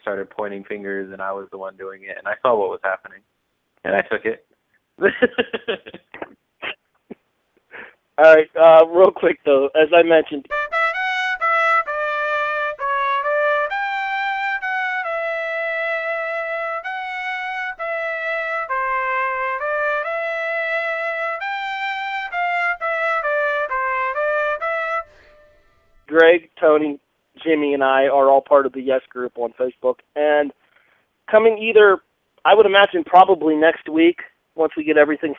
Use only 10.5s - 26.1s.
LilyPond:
\new Staff \with { instrumentName = "trumpet" } { \time 4/4 \tempo 4 = 132 d''8 e''8 fis''4 e''4 d''4~ | d''4 cis''4 d''4 g''4~ | g''4 fis''4 e''2~ | e''2 fis''2 |
e''2 c''2 | d''4 e''2. | g''2 f''4 e''4 | d''4 c''4 d''4 e''4 | }